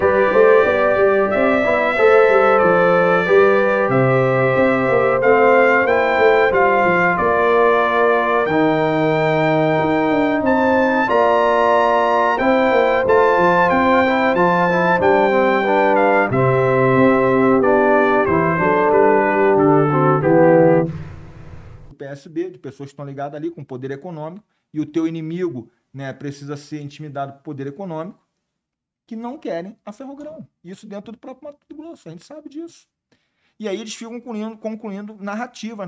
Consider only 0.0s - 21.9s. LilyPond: <<
  \new Staff \with { instrumentName = "trumpet" } { \time 4/4 \tempo 4 = 92 d''2 e''2 | d''2 e''2 | f''4 g''4 f''4 d''4~ | d''4 g''2. |
a''4 ais''2 g''4 | a''4 g''4 a''4 g''4~ | g''8 f''8 e''2 d''4 | c''4 b'4 a'4 g'4 | }
  \new Staff \with { instrumentName = "horn" } { \time 4/4 b'8 c''8 d''2 c''4~ | c''4 b'4 c''2~ | c''2. ais'4~ | ais'1 |
c''4 d''2 c''4~ | c''1 | b'4 g'2.~ | g'8 a'4 g'4 fis'8 e'4 | }
  \new Staff \with { instrumentName = "trombone" } { \time 4/4 g'2~ g'8 e'8 a'4~ | a'4 g'2. | c'4 e'4 f'2~ | f'4 dis'2.~ |
dis'4 f'2 e'4 | f'4. e'8 f'8 e'8 d'8 c'8 | d'4 c'2 d'4 | e'8 d'2 c'8 b4 | }
  \new Staff \with { instrumentName = "tuba" } { \time 4/4 g8 a8 b8 g8 c'8 b8 a8 g8 | f4 g4 c4 c'8 ais8 | a4 ais8 a8 g8 f8 ais4~ | ais4 dis2 dis'8 d'8 |
c'4 ais2 c'8 ais8 | a8 f8 c'4 f4 g4~ | g4 c4 c'4 b4 | e8 fis8 g4 d4 e4 | }
>>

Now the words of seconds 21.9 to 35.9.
PSB, de pessoas que estão ligadas ali com poder econômico, e o teu inimigo né, precisa ser intimidado por poder econômico, que não querem a ferrogrão. Isso dentro do próprio Mato Grosso, a gente sabe disso. E aí eles ficam concluindo, concluindo narrativa,